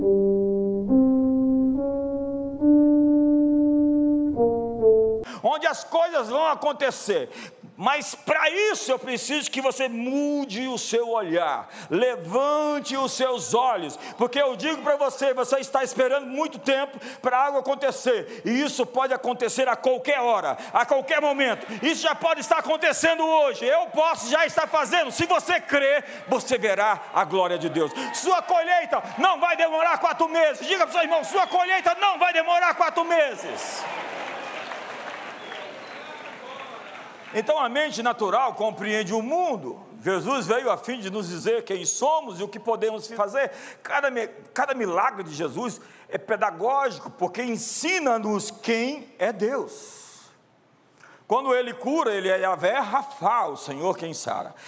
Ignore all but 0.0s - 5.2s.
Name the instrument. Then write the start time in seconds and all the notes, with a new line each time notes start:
tuba
0.00 G3
0.88 C4
1.74 C#4
2.59 D4
4.36 A#3
4.79 A3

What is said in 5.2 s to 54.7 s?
onde as coisas vão acontecer. Mas para isso eu preciso que você mude o seu olhar, levante os seus olhos, porque eu digo para você: você está esperando muito tempo para algo acontecer, e isso pode acontecer a qualquer hora, a qualquer momento. Isso já pode estar acontecendo hoje, eu posso já estar fazendo. Se você crer, você verá a glória de Deus. Sua colheita não vai demorar quatro meses. Diga para o seu irmão: sua colheita não vai demorar quatro meses. Então a mente natural compreende o mundo. Jesus veio a fim de nos dizer quem somos e o que podemos fazer. Cada, cada milagre de Jesus é pedagógico, porque ensina-nos quem é Deus. Quando ele cura, ele é Yahvé Rafa, o Senhor quem sara.